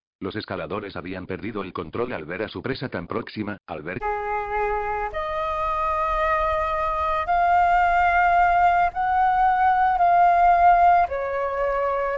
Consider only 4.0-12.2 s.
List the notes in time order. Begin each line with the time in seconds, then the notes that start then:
4.00 G#4
5.12 D#5
7.26 F5
8.93 F#5
9.98 F5
11.08 C#5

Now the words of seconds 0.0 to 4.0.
Los escaladores habían perdido el control al ver a su presa tan próxima, al ver